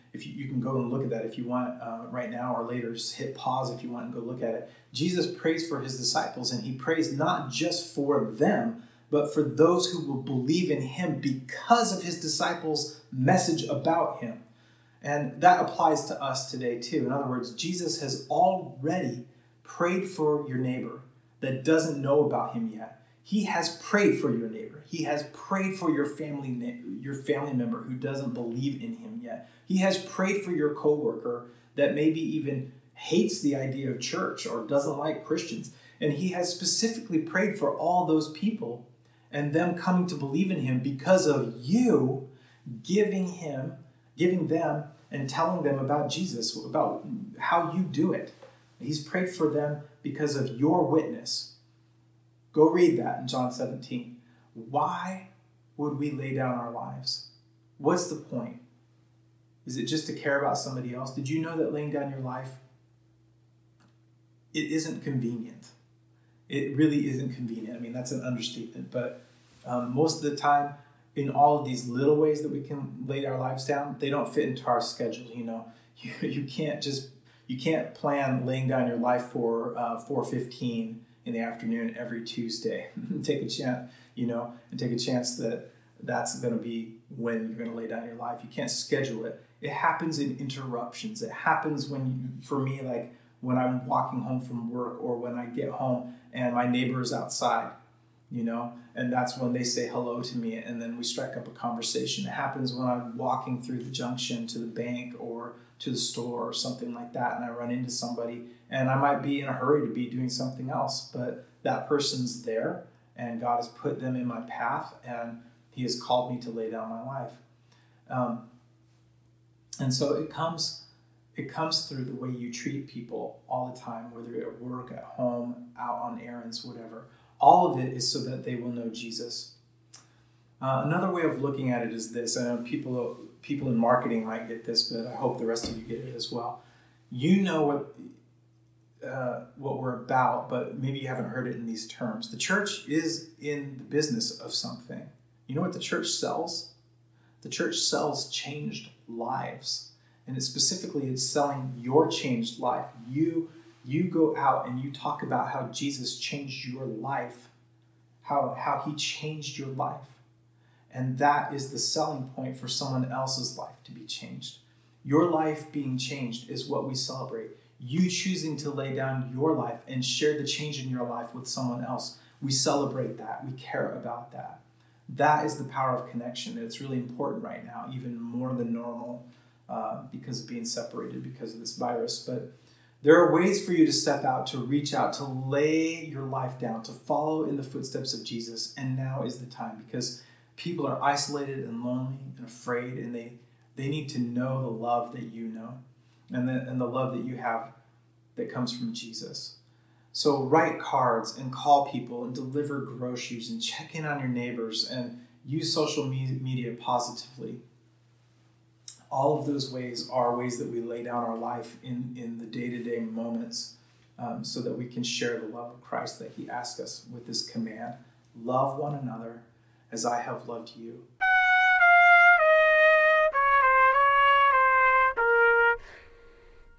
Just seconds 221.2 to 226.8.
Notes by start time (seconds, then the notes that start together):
221.20 F#5
221.79 F5
222.38 D#5
223.33 C#5
223.62 C5
223.93 C#5
224.52 C5
225.17 A#4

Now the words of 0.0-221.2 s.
If you, you can go and look at that if you want uh, right now or later, just hit pause if you want and go look at it. Jesus prays for his disciples and he prays not just for them, but for those who will believe in him because of his disciples' message about him. And that applies to us today too. In other words, Jesus has already prayed for your neighbor that doesn't know about him yet. He has prayed for your neighbor. He has prayed for your family your family member who doesn't believe in him yet. He has prayed for your coworker that maybe even hates the idea of church or doesn't like Christians. And he has specifically prayed for all those people and them coming to believe in him because of you giving him, giving them, and telling them about Jesus, about how you do it. He's prayed for them because of your witness. Go read that in John 17. Why would we lay down our lives? What's the point? Is it just to care about somebody else? Did you know that laying down your life it isn't convenient? it really isn't convenient. I mean, that's an understatement, but um, most of the time, in all of these little ways that we can lay our lives down, they don't fit into our schedule. You know, you, you can't just you can't plan laying down your life for uh, 4:15 in the afternoon every Tuesday. take a chance, you know, and take a chance that that's going to be when you're going to lay down your life. You can't schedule it. It happens in interruptions. It happens when, for me, like when I'm walking home from work or when I get home and my neighbor is outside, you know, and that's when they say hello to me and then we strike up a conversation. It happens when I'm walking through the junction to the bank or to the store or something like that and I run into somebody and I might be in a hurry to be doing something else, but that person's there and God has put them in my path and He has called me to lay down my life. Um, and so it comes it comes through the way you treat people all the time, whether at work, at home, out on errands, whatever. All of it is so that they will know Jesus. Uh, another way of looking at it is this. I know people people in marketing might get this, but I hope the rest of you get it as well. You know what uh, what we're about, but maybe you haven't heard it in these terms. The church is in the business of something. You know what the church sells? The church sells changed lives and it specifically it's selling your changed life. You you go out and you talk about how Jesus changed your life, how how he changed your life. And that is the selling point for someone else's life to be changed. Your life being changed is what we celebrate. You choosing to lay down your life and share the change in your life with someone else. We celebrate that. We care about that. That is the power of connection. It's really important right now, even more than normal uh, because of being separated because of this virus. But there are ways for you to step out, to reach out, to lay your life down, to follow in the footsteps of Jesus. And now is the time because people are isolated and lonely and afraid, and they, they need to know the love that you know and the, and the love that you have that comes from Jesus. So write cards and call people and deliver groceries and check in on your neighbors and use social media positively all of those ways are ways that we lay down our life in, in the day to day moments um, so that we can share the love of Christ that He asked us with this command love one another as I have loved you,